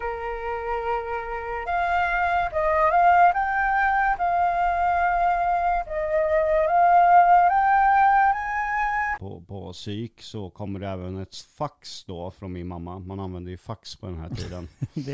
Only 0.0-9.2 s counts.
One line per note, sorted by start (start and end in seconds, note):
0.00 1.66 A#4
1.66 2.49 F5
2.52 2.91 D#5
2.91 3.32 F5
3.33 4.17 G5
4.17 5.84 F5
5.86 6.67 D#5
6.67 7.48 F5
7.48 8.32 G5
8.32 9.16 G#5